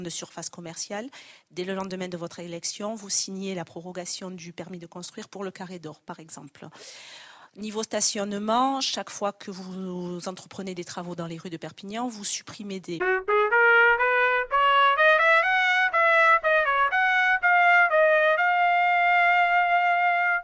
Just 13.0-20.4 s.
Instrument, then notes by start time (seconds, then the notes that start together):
trumpet
13.00 F#4
13.28 G#4
13.50 A#4
13.98 B4
14.50 C#5
14.96 D#5
15.18 E5
15.42 F#5
15.92 E5
16.43 D#5
16.65 C#5
16.91 F#5
17.41 F5
17.90 D#5
18.37 F5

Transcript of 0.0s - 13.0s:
de surface commerciale. Dès le lendemain de votre élection, vous signez la prorogation du permis de construire pour le Carré d'Or, par exemple. Niveau stationnement, chaque fois que vous entreprenez des travaux dans les rues de Perpignan, vous supprimez des